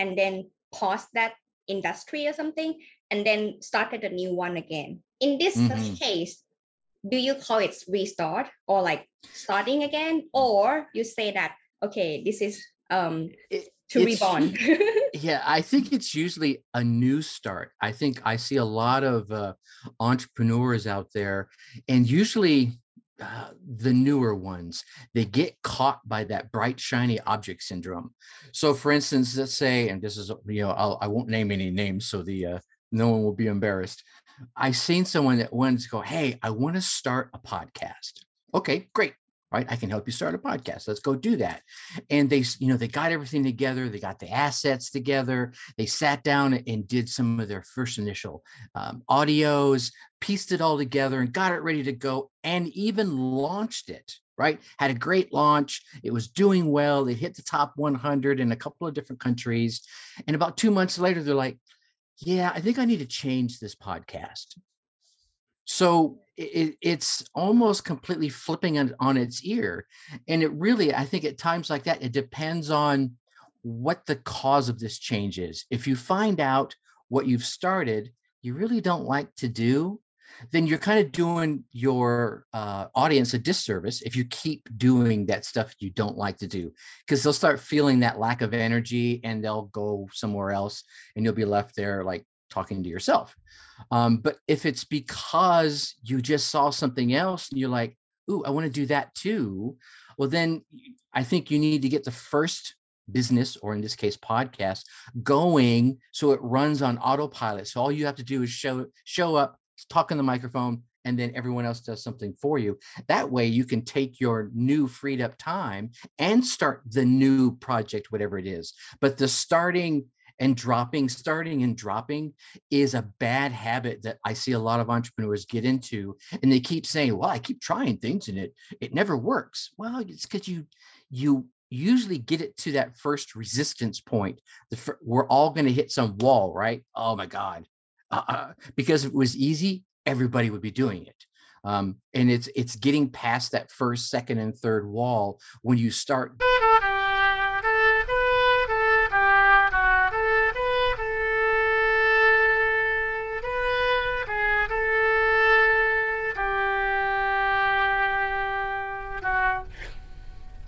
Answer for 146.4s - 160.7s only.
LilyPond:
\new Staff \with { instrumentName = "oboe" } { \time 4/4 \tempo 4 = 145 b'8 a'8 g'2 a'4 | b'4. a'4 g'4. | fis'4 a'4 b'4 a'4~ | a'1~ |
a'4 b'2 gis'4 | a'1 | g'1~ | g'2. fis'4 | }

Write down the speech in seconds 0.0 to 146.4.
and then paused that industry or something and then started a new one again. In this mm-hmm. case, do you call it restart or like starting again or you say that okay this is um it, to it's, reborn. yeah, I think it's usually a new start. I think I see a lot of uh, entrepreneurs out there, and usually uh, the newer ones they get caught by that bright shiny object syndrome so for instance let's say and this is you know I'll, i will not name any names so the uh, no one will be embarrassed I've seen someone that wanted to go hey i want to start a podcast okay great right? I can help you start a podcast. Let's go do that. And they you know they got everything together they got the assets together they sat down and did some of their first initial um, audios pieced it all together and got it ready to go and even launched it right? Had a great launch it was doing well they hit the top 100 in a couple of different countries and about two months later they're like yeah i think i need to change this podcast. So it, it's almost completely flipping on, on its ear. And it really, I think at times like that, it depends on what the cause of this change is. If you find out what you've started, you really don't like to do, then you're kind of doing your uh, audience a disservice if you keep doing that stuff you don't like to do because they'll start feeling that lack of energy and they'll go somewhere else and you'll be left there like talking to yourself. Um, but if it's because you just saw something else and you're like ooh i want to do that too well then i think you need to get the first business or in this case podcast going so it runs on autopilot. So all you have to do is show show up talk in the microphone and then everyone else does something for you. That way you can take your new freed up time and start the new project whatever it is. But the starting and dropping starting and dropping is a bad habit that i see a lot of entrepreneurs get into and they keep saying well i keep trying things and it it never works. Well it's because you you usually get it to that first resistance point the, we're all going to hit some wall right? Oh my god. Uh, uh, because it was easy, everybody would be doing it. Um, and it's it's getting past that first, second, and third wall when you start.